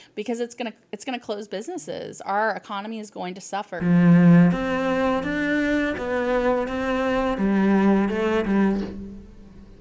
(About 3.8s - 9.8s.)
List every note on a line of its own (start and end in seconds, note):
3.80 4.51 F3
4.51 5.23 C4
5.23 5.94 D4
5.97 6.67 B3
6.67 7.37 C4
7.37 8.09 G3
8.09 8.44 A3
8.45 8.81 G3